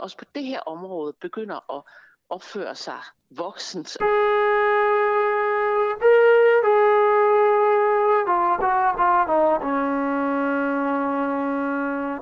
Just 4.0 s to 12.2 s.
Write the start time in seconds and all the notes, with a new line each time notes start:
4.00 G#4
6.01 A#4
6.62 G#4
8.26 F4
8.61 F#4
8.97 F4
9.27 D#4
9.61 C#4